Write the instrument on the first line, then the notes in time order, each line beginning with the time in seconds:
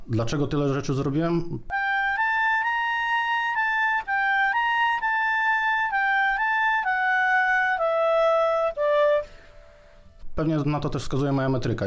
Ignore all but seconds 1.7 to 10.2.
clarinet
1.70 G5
2.17 A5
2.62 A#5
3.55 A5
4.06 G5
4.52 A#5
5.00 A5
5.90 G5
6.37 A5
6.84 F#5
7.78 E5
8.76 D5